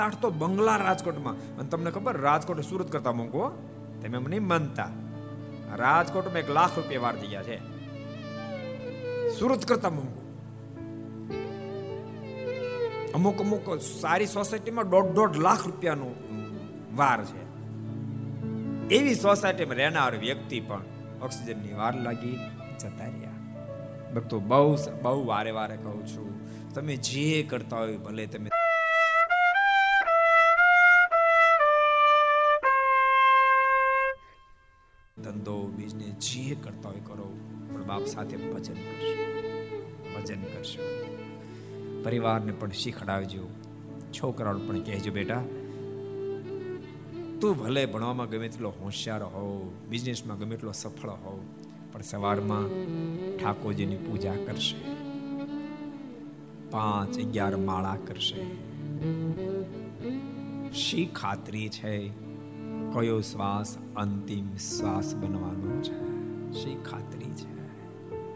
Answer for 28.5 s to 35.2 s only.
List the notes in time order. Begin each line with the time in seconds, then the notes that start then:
28.50 E5
29.29 F5
29.54 G5
30.05 E5
30.57 F5
31.11 E5
31.59 D5
32.63 C5